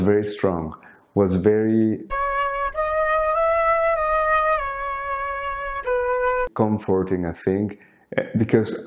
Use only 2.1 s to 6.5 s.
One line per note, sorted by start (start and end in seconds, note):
2.10 2.71 C#5
2.73 3.34 D#5
3.34 3.96 E5
3.96 4.57 D#5
4.57 5.82 C#5
5.84 6.47 B4